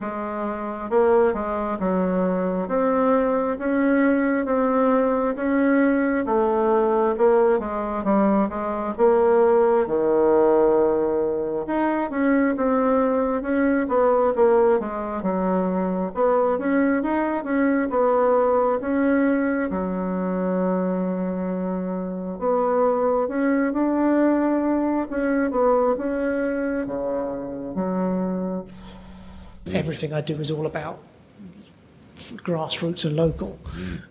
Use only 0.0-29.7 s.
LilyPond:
\new Staff \with { instrumentName = "bassoon" } { \time 4/4 \tempo 4 = 67 gis4 ais8 gis8 fis4 c'4 | cis'4 c'4 cis'4 a4 | ais8 gis8 g8 gis8 ais4 dis4~ | dis4 dis'8 cis'8 c'4 cis'8 b8 |
ais8 gis8 fis4 b8 cis'8 dis'8 cis'8 | b4 cis'4 fis2~ | fis4 b4 cis'8 d'4. | cis'8 b8 cis'4 cis4 fis4 | }